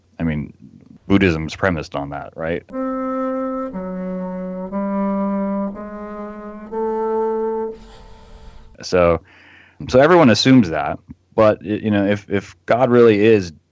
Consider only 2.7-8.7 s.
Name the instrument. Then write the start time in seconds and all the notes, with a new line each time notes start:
bassoon
2.70 C4
3.72 F#3
4.70 G3
5.73 G#3
6.70 A3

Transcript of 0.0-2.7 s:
I mean, Buddhism's premised on that, right?